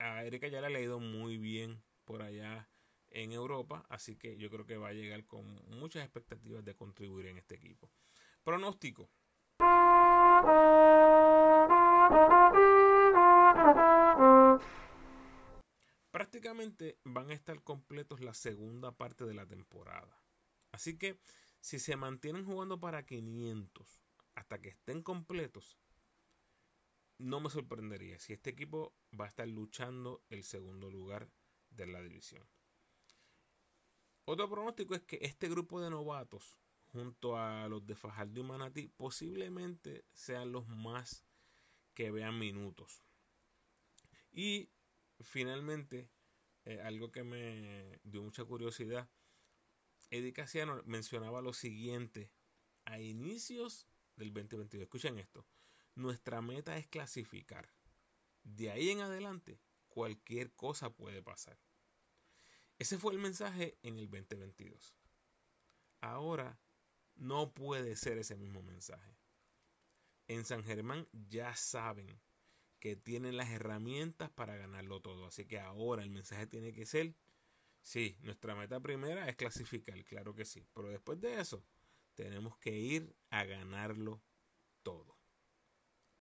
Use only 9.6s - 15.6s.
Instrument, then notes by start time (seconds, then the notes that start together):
trombone
9.60 F4
10.45 D#4
11.69 F4
12.12 D#4
12.30 F4
12.53 G4
13.14 F4
13.55 E4
13.64 D4
13.76 E4
14.17 C4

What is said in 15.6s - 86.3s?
Prácticamente van a estar completos la segunda parte de la temporada. Así que si se mantienen jugando para 500 hasta que estén completos, no me sorprendería si este equipo va a estar luchando el segundo lugar de la división. Otro pronóstico es que este grupo de novatos, junto a los de Fajardo y Manatí, posiblemente sean los más que vean minutos. Y finalmente, eh, algo que me dio mucha curiosidad, Eddie Casiano mencionaba lo siguiente a inicios del 2022. Escuchen esto. Nuestra meta es clasificar. De ahí en adelante, cualquier cosa puede pasar. Ese fue el mensaje en el 2022. Ahora no puede ser ese mismo mensaje. En San Germán ya saben que tienen las herramientas para ganarlo todo. Así que ahora el mensaje tiene que ser, sí, nuestra meta primera es clasificar, claro que sí. Pero después de eso, tenemos que ir a ganarlo todo.